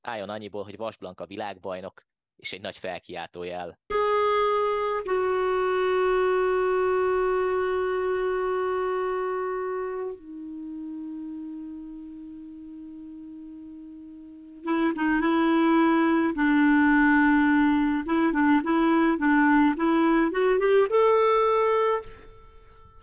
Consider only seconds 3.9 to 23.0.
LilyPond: \new Staff \with { instrumentName = "clarinet" } { \time 4/4 \tempo 4 = 106 gis'2 fis'2~ | fis'1~ | fis'2. dis'4~ | dis'1~ |
dis'2. e'8 dis'8 | e'2 d'2~ | d'4 e'8 d'8 e'4 d'4 | e'4 fis'8 g'8 a'2 | }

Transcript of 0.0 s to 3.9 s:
álljon annyiból, hogy Vas Blanka világbajnok, és egy nagy felkiáltójel